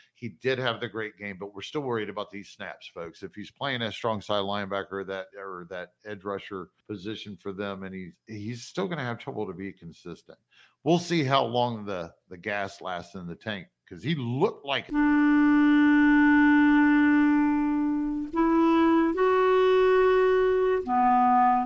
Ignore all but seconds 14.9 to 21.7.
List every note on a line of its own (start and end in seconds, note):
14.90 18.28 D4
18.33 19.14 E4
19.14 20.83 F#4
20.83 21.65 B3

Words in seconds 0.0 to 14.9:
He did have the great game, but we're still worried about these snaps, folks. If he's playing a strong side linebacker that or that edge rusher position for them, and he's he's still going to have trouble to be consistent. We'll see how long the the gas lasts in the tank because he looked like